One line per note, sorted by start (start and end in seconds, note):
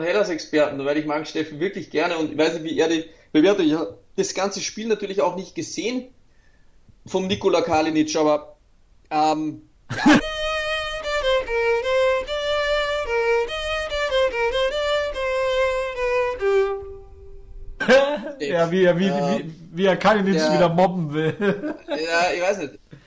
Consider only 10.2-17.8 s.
10.20 11.02 D#5
11.03 11.22 D5
11.22 11.42 C5
11.46 11.82 A#4
11.82 12.23 C5
12.27 13.05 D5
13.05 13.46 A#4
13.48 13.89 D#5
13.90 14.10 D5
14.10 14.30 C5
14.31 14.51 A#4
14.51 14.71 C5
14.71 15.12 D5
15.14 15.95 C5
15.95 16.36 B4
16.39 16.80 G4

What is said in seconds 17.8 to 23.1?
Ja, wie er, wie, äh, wie, wie er Kalinic der- wieder mobben will. ja, ich weiß nicht.